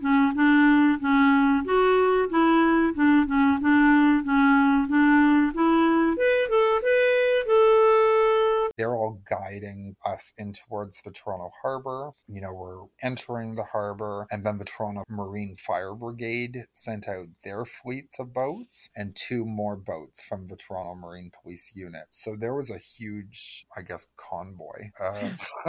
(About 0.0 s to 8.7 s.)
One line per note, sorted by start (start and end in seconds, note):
0.00 0.32 C#4
0.34 0.99 D4
1.00 1.64 C#4
1.64 2.29 F#4
2.29 2.94 E4
2.94 3.26 D4
3.26 3.58 C#4
3.60 4.23 D4
4.23 4.87 C#4
4.87 5.52 D4
5.53 6.17 E4
6.17 6.49 B4
6.49 6.81 A4
6.82 7.45 B4
7.45 8.71 A4